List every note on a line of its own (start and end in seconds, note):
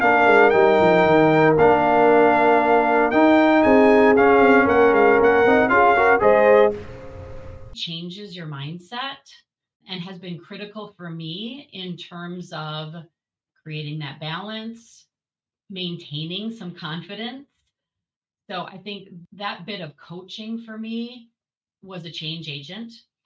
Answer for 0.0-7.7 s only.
0.00 0.26 A#3
0.00 0.52 D4
0.00 3.62 A#4
0.00 0.50 F5
0.26 0.52 G#3
0.50 0.79 G3
0.50 1.56 D#4
0.50 1.53 G5
0.80 1.04 F3
1.04 1.56 D#3
1.57 3.12 A#3
1.57 3.12 D4
1.57 3.10 F5
3.10 3.64 D#4
3.10 4.16 D#4
3.10 3.62 G5
3.62 4.16 C4
3.62 4.64 G#4
3.62 4.14 G#5
4.16 5.45 C#4
4.16 4.40 C#4
4.16 4.68 F5
4.40 4.66 C4
4.64 4.92 A#3
4.64 5.68 A#4
4.64 4.94 F#5
4.92 5.18 G#3
4.92 5.20 F5
5.19 5.45 A#3
5.19 5.68 F#5
5.45 5.68 C4
5.45 5.69 D#4
5.68 6.20 C#4
5.68 5.95 F4
5.68 5.96 G#4
5.68 6.20 F5
5.95 6.19 F#4
5.95 6.21 A#4
6.19 6.74 G#3
6.19 6.71 G#4
6.19 6.73 C5
6.19 6.73 D#5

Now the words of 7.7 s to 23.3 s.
changes your mindset and has been critical for me in terms of creating that balance, maintaining some confidence. So I think that bit of coaching for me was a change agent.